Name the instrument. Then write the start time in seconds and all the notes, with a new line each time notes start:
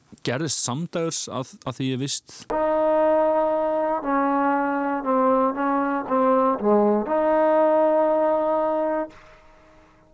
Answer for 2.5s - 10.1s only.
trombone
2.50 D#4
4.02 C#4
5.03 C4
5.54 C#4
6.08 C4
6.59 G#3
7.06 D#4